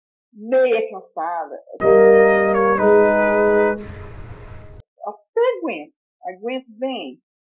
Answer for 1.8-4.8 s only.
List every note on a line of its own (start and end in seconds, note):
1.80 2.80 G3
1.80 2.77 A#3
1.80 2.79 A#4
1.80 2.54 D#5
2.54 2.78 C#5
2.77 3.80 G#3
2.77 3.77 D#4
2.77 3.79 G#4
2.77 3.78 B4